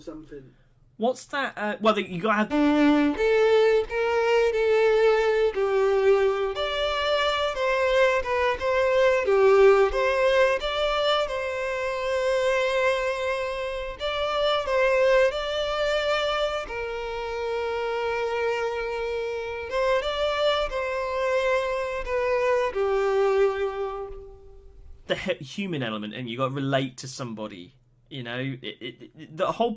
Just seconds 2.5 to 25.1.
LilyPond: \new Staff \with { instrumentName = "violin" } { \time 4/4 \tempo 4 = 89 d'4 a'4 ais'4 a'4~ | a'8 g'4. d''4. c''8~ | c''8 b'8 c''4 g'4 c''4 | d''4 c''2.~ |
c''4 d''4 c''4 d''4~ | d''4 ais'2.~ | ais'4. c''8 d''4 c''4~ | c''4 b'4 g'2 | }